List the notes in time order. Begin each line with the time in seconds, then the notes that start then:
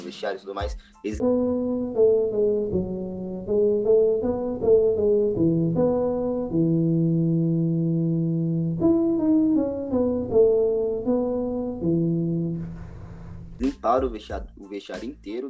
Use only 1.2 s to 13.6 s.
1.20 B3
1.95 A3
2.31 G#3
2.72 F#3
3.47 G#3
3.84 A3
4.22 B3
4.62 A3
4.96 G#3
5.36 E3
5.75 B3
6.50 E3
8.80 E4
9.18 D#4
9.55 C#4
9.91 B3
10.30 A3
11.05 B3
11.81 E3